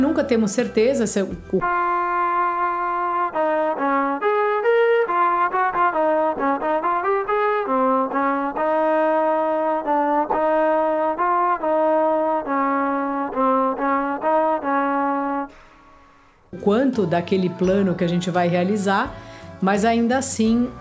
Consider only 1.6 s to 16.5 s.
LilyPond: \new Staff \with { instrumentName = "trombone" } { \time 4/4 \tempo 4 = 138 f'1 | dis'4 cis'4 gis'4 ais'4 | f'4 fis'8 f'8 dis'4 cis'8 dis'8 | f'8 g'8 gis'4 c'4 cis'4 |
dis'2. d'4 | dis'2 f'4 dis'4~ | dis'4 cis'2 c'4 | cis'4 dis'4 cis'2 | }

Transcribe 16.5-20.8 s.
quanto daquele plano que a gente vai realizar, mas ainda assim